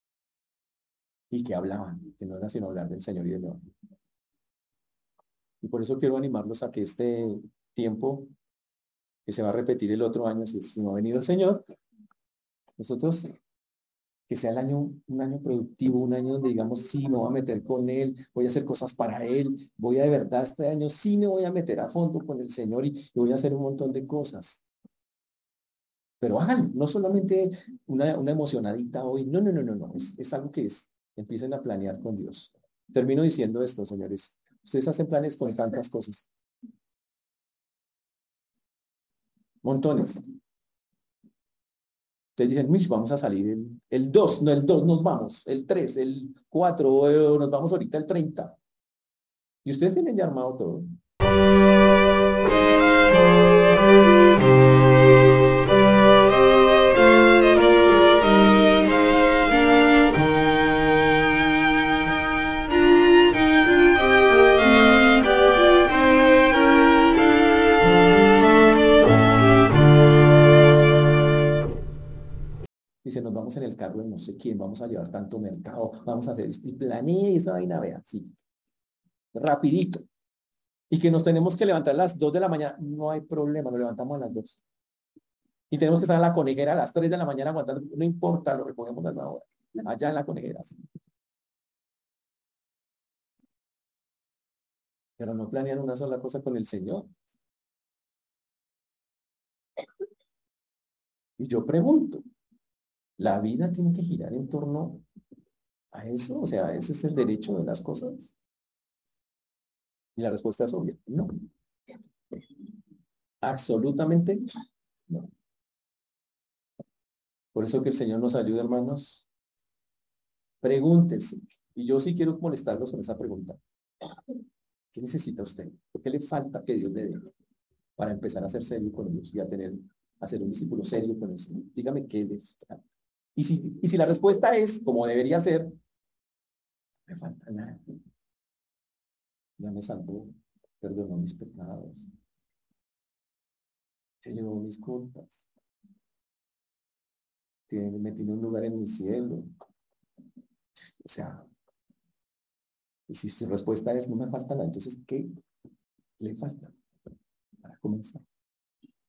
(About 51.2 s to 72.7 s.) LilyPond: <<
  \new Staff \with { instrumentName = "violin" } { \time 4/4 \tempo 4 = 94 d''2 dis''8 f''8 d''4~ | d''4 c''2 d''4 | dis''4 f''8. dis''16 d''4 dis''4 | f''2 g''2~ |
g''2 ais''4 g''4~ | g''4 f''4 g''2~ | g''4 f''2 e''8 d''8 | e''4 d''2. | }
  \new Staff \with { instrumentName = "violin" } { \time 4/4 b'2 c''2 | b'4 g'2 b'4 | c''2 ais'2 | c''4 ais'2.~ |
ais'1 | dis''2 d''4 c''4 | ais'4 a'2.~ | a'8 g'8 f'2. | }
  \new Staff \with { instrumentName = "viola" } { \time 4/4 g'2 dis'4 gis'4 | g'8 f'8 dis'2 g'4~ | g'4 f'2 dis'4~ | dis'4 d'4 dis'2~ |
dis'2 f'4 dis'8 f'8 | g'4 c'4 g'8 f'8 dis'4 | e'2 d'2 | cis'4 a2. | }
  \new Staff \with { instrumentName = "double bass" } { \time 4/4 g2 gis4 f4 | g4 c2 g4 | c'4 a4 ais8 gis8 g4 | gis4 ais4 dis2~ |
dis4 dis'4 d'4 dis'8 d'8 | c'8 ais8 a4 b4 c'4 | cis'4 d'4 f8 g8 a4 | a,4 d2. | }
>>